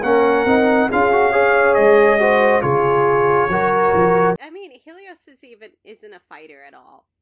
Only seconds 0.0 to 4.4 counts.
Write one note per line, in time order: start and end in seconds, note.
0.00 0.45 A#3
0.00 0.46 C#4
0.00 0.87 A#4
0.00 0.89 F#5
0.45 0.88 C4
0.45 0.90 D#4
0.88 1.77 C#4
0.88 1.12 F4
0.88 1.32 G#4
0.88 1.74 F5
1.12 1.32 F#4
1.32 2.19 G#4
1.32 2.19 C#5
1.74 2.63 G#3
1.74 2.61 D#5
2.19 2.61 F#4
2.19 2.62 C5
2.61 3.48 C#3
2.61 3.48 F4
2.61 3.49 G#4
2.61 4.35 C#5
3.48 3.92 F#3
3.48 4.36 F#4
3.48 4.36 A#4
3.94 4.36 F3